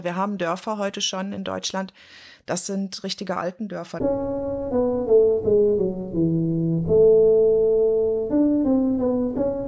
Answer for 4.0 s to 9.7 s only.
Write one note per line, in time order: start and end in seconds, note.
4.00 4.71 C#4
4.71 5.06 B3
5.06 5.42 A3
5.44 5.77 G#3
5.77 6.13 F#3
6.13 6.84 E3
6.87 8.30 A3
8.30 8.64 D4
8.64 8.98 C4
8.98 9.34 B3
9.36 9.67 C#4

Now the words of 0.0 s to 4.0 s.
Wir haben Dörfer heute schon in Deutschland. Das sind richtige alten Dörfer.